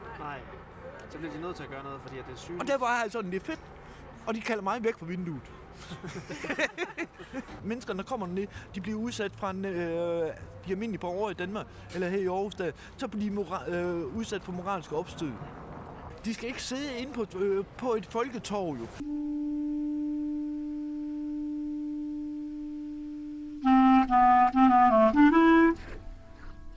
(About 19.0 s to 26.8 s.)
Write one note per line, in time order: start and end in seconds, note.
19.00 23.62 D4
23.62 24.05 C4
24.08 24.50 B3
24.53 24.69 C4
24.69 24.89 B3
24.89 25.11 A3
25.13 25.30 D4
25.30 25.72 E4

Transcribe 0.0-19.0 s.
Nej. Så bliver de nødt til at gøre noget, fordi det er sygt. Og derfor er jeg sådan, det er fedt. Og de kalder mig væk fra vinduet. Mennesker, der kommer ned, de bliver udsat fra en, øh, de almindelige borgere i Danmark, eller her i Aarhus, der, så bliver de mora- øh, udsat for moralske opstød. De skal ikke sidde inde på, øh, på et folketorv jo.